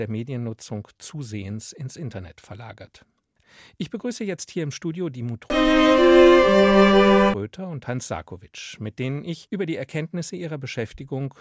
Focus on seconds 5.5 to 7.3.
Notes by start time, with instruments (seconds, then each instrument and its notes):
5.50 cello C4, viola D#4, violin C5 D#5
5.96 viola F4, violin D5
6.41 cello G3, viola G4
6.91 violin B4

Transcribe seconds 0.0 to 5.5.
der Mediennutzung zusehends ins Internet verlagert. Ich begrüße jetzt hier im Studio Dimut